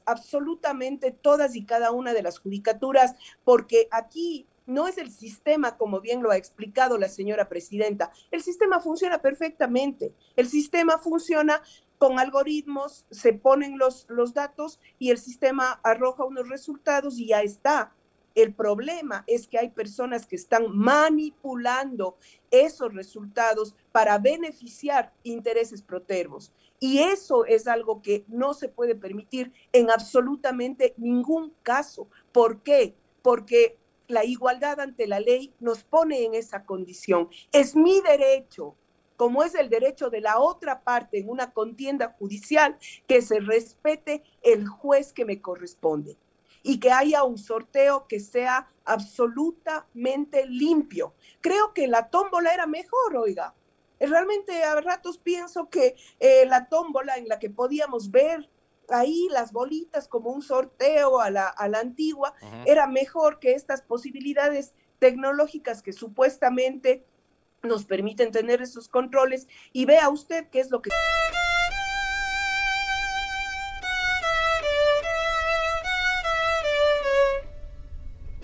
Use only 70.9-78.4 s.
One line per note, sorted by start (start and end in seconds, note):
70.90 71.30 E5
71.32 71.70 F5
71.70 73.81 G5
73.82 74.21 F#5
74.21 74.62 E5
74.62 75.02 D5
75.02 75.83 E5
75.83 76.23 F#5
76.23 76.63 E5
76.63 77.02 D5
77.02 77.42 C#5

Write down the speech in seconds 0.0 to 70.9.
absolutamente todas y cada una de las judicaturas, porque aquí no es el sistema, como bien lo ha explicado la señora presidenta. El sistema funciona perfectamente. El sistema funciona con algoritmos, se ponen los, los datos y el sistema arroja unos resultados y ya está. El problema es que hay personas que están manipulando esos resultados para beneficiar intereses protervos. Y eso es algo que no se puede permitir en absolutamente ningún caso. ¿Por qué? Porque la igualdad ante la ley nos pone en esa condición. Es mi derecho, como es el derecho de la otra parte en una contienda judicial, que se respete el juez que me corresponde y que haya un sorteo que sea absolutamente limpio. Creo que la tómbola era mejor, oiga. Realmente a ratos pienso que eh, la tómbola en la que podíamos ver ahí las bolitas como un sorteo a la, a la antigua, era mejor que estas posibilidades tecnológicas que supuestamente nos permiten tener esos controles y vea usted qué es lo que